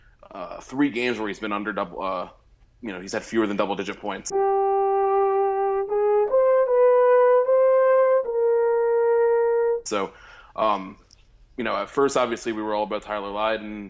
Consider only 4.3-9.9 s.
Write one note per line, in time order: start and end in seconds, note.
4.30 5.88 G4
5.88 6.27 G#4
6.30 6.66 C5
6.66 7.45 B4
7.45 8.24 C5
8.25 9.83 A#4